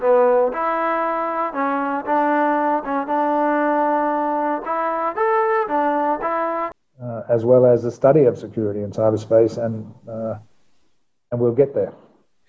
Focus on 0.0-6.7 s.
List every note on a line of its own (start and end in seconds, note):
0.00 0.52 B3
0.53 1.53 E4
1.53 2.05 C#4
2.05 2.83 D4
2.84 3.07 C#4
3.07 4.62 D4
4.65 5.15 E4
5.15 5.67 A4
5.68 6.19 D4
6.21 6.72 E4